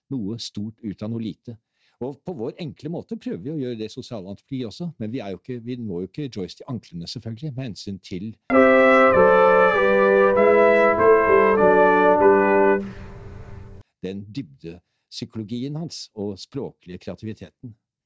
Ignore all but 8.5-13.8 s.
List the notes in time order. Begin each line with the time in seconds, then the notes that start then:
8.50 C4 G4 C5 E5
9.12 F#3 A4 D5
9.74 G3 G4 B4
10.35 G#3 E4 E5
10.97 A3 A4 C5
11.27 G3
11.56 F#3 D4 D5
12.19 G3 G4 B4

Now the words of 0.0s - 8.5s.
noe stort ut av noe lite. Og på vår enkle måte prøver vi å gjøre det sosialantropologi også, men vi, ikke, vi, når jo ikke Joyce til anklene, selvfølgelig, med hensyn til